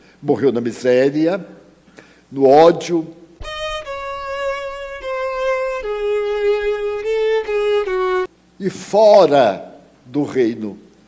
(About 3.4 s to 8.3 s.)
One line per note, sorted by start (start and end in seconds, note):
3.44 3.84 D#5
3.84 5.01 C#5
5.01 5.82 C5
5.82 7.03 G#4
7.03 7.44 A4
7.46 7.86 G#4
7.86 8.26 F#4